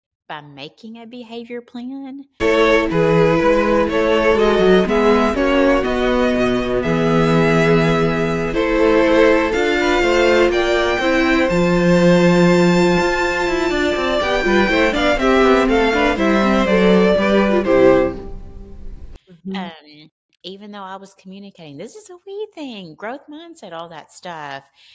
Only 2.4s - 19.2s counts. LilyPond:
<<
  \new Staff \with { instrumentName = "violin" } { \time 4/4 \tempo 4 = 122 cis''4 b'2 cis''4 | dis''4 e''4 cis''4 dis''4~ | dis''4 e''2.~ | e''8 c''2 f''4.~ |
f''8 g''2 a''4.~ | a''1 | g''4. f''8 e''4 f''4 | e''4 d''2 c''4 | }
  \new Staff \with { instrumentName = "violin" } { \time 4/4 a'4 gis'4 b'4 a'4~ | a'4 gis'4 fis'2~ | fis'4 gis'2.~ | gis'8 a'2~ a'8 b'8 c''8~ |
c''8 d''4 c''2~ c''8~ | c''2. d''4~ | d''8 b'8 c''8 d''8 g'4 a'8 b'8 | c''2 b'4 g'4 | }
  \new Staff \with { instrumentName = "viola" } { \time 4/4 e'1 | fis'4 b4 cis'4 b4~ | b1~ | b8 e'2 f'4.~ |
f'4. e'4 f'4.~ | f'1 | g'8 f'8 e'8 d'8 c'4. d'8 | e'8 c'8 a'4 g'8. f'16 e'4 | }
  \new Staff \with { instrumentName = "cello" } { \time 4/4 a4 e4 gis4 a4 | gis8 fis8 gis4 ais4 b4 | b,4 e2.~ | e8 a2 d'4 a8~ |
a8 ais4 c'4 f4.~ | f4. f'4 e'8 d'8 c'8 | b8 g8 a8 b8 c'8 b8 a4 | g4 fis4 g4 c4 | }
>>